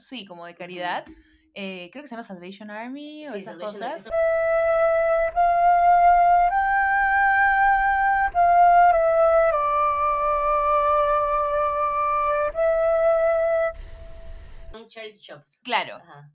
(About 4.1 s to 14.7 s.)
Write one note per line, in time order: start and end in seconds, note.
4.10 5.30 E5
5.33 6.49 F5
6.49 8.29 G5
8.34 8.92 F5
8.92 9.51 E5
9.51 12.51 D5
12.53 13.73 E5